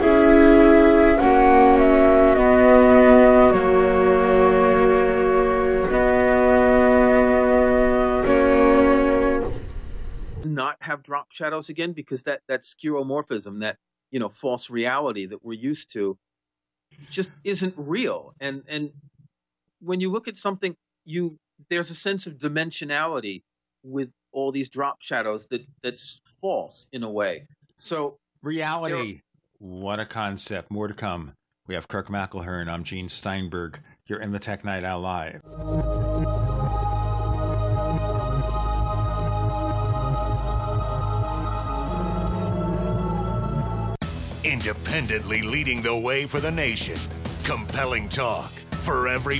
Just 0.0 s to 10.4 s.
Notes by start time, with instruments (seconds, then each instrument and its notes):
0.00 double bass C#4, viola E4, clarinet G#4, flute E5
1.18 double bass A#3, viola C#4, clarinet F#4, flute F#5
1.78 flute E5
2.34 double bass B3, viola B3, flute D#5
3.51 double bass F#3, viola A#3, flute C#5
5.88 double bass B3, viola B3, flute D#5
8.24 double bass A#3, viola C#4, flute C#5